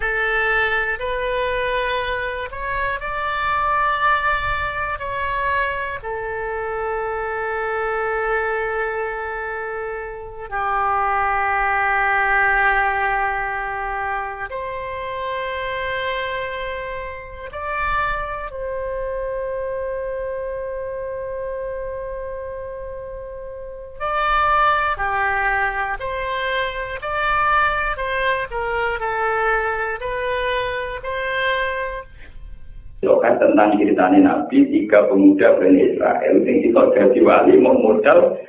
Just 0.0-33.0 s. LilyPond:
\new Staff \with { instrumentName = "oboe" } { \time 4/4 \tempo 4 = 60 a'4 b'4. cis''8 d''4~ | d''4 cis''4 a'2~ | a'2~ a'8 g'4.~ | g'2~ g'8 c''4.~ |
c''4. d''4 c''4.~ | c''1 | d''4 g'4 c''4 d''4 | c''8 ais'8 a'4 b'4 c''4 | }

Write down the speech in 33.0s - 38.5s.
sokat tentang ceritanya Nabi tiga pemuda Bani Israel yang itu jadi wali mau modal